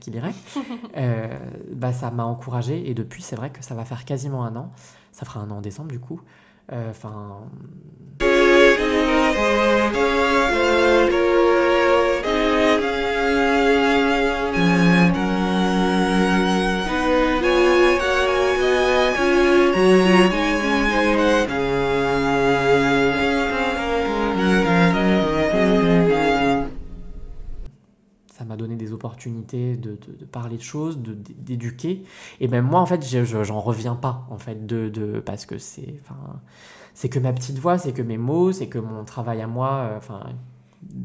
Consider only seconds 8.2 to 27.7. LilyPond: <<
  \new Staff \with { instrumentName = "violin" } { \time 4/4 \tempo 4 = 104 cis''4 dis''2 f''4~ | f''4 cis''2 dis''4 | f''2. gis''4 | fis''1 |
gis''4 fis''8 gis''2~ gis''8 | ais''4 gis''4. fis''8 f''4~ | f''1 | fis''8 f''8 dis''2 f''4 | }
  \new Staff \with { instrumentName = "violin" } { \time 4/4 gis'4. ais'8 c''4 cis''4 | c''4 ais'2 gis'4~ | gis'1 | ais'2. b'4 |
cis''2 dis''4 cis''4~ | cis''2 c''4 gis'4~ | gis'2. ais'4~ | ais'2 gis'2 | }
  \new Staff \with { instrumentName = "viola" } { \time 4/4 f'4 dis'4 gis'2 | f'2. dis'4 | cis'1~ | cis'2. dis'4 |
f'4 fis'2 f'4 | fis'8 f'8 dis'8 cis'8 dis'4 cis'4~ | cis'1~ | cis'2 c'4 cis'4 | }
  \new Staff \with { instrumentName = "cello" } { \time 4/4 cis'4 c'4 gis4 cis'4 | a4 ais2 c'4 | cis'2. f4 | fis2. b4~ |
b4 ais4 b4 cis'4 | fis4 gis2 cis4~ | cis2 cis'8 c'8 ais8 gis8 | fis8 f8 fis8 dis8 fis8 f8 dis8 cis8 | }
>>